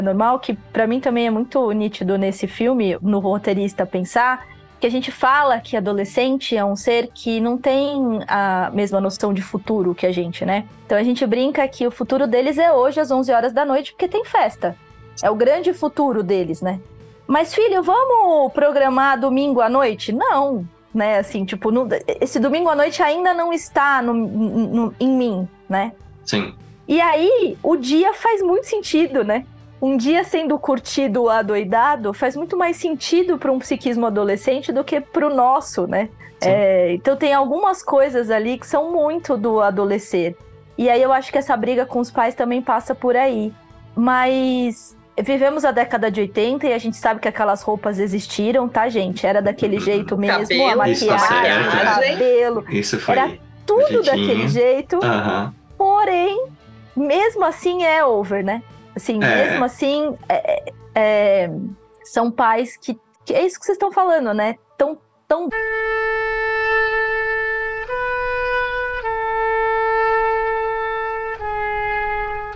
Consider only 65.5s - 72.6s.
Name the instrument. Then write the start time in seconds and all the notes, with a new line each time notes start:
oboe
65.51 A4
67.88 B4
69.02 A4
71.39 G#4